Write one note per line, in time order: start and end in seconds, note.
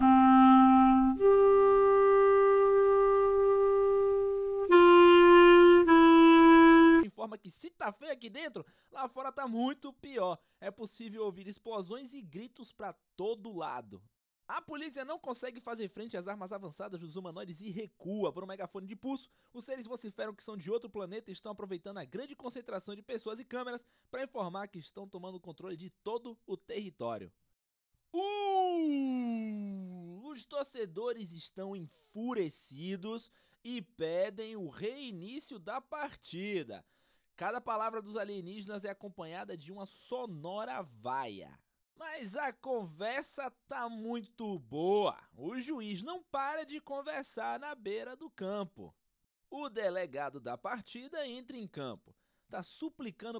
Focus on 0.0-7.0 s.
0.00 1.16 C4
1.16 4.68 G4
4.68 5.85 F4
5.85 7.03 E4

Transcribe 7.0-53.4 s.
e informa que se tá feio aqui dentro, lá fora tá muito pior. É possível ouvir explosões e gritos para todo lado. A polícia não consegue fazer frente às armas avançadas dos humanoides e recua por um megafone de pulso. Os seres vociferam que são de outro planeta e estão aproveitando a grande concentração de pessoas e câmeras para informar que estão tomando controle de todo o território. Uh! Os torcedores estão enfurecidos e pedem o reinício da partida. Cada palavra dos alienígenas é acompanhada de uma sonora vaia. Mas a conversa tá muito boa. O juiz não para de conversar na beira do campo. O delegado da partida entra em campo. Tá suplicando